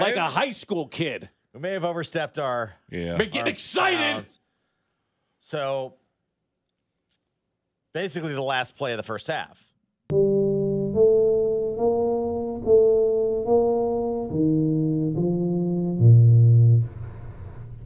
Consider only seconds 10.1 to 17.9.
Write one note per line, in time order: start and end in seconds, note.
10.10 10.93 G3
10.93 11.77 A3
11.77 12.61 A#3
12.64 13.45 A3
13.45 14.29 A#3
14.30 15.14 D#3
15.16 15.99 F3
15.99 16.83 A#2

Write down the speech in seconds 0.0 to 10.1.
Like a high school kid. We may have overstepped our. Yeah. Been getting our excited. bounds. So basically, the last play of the first half.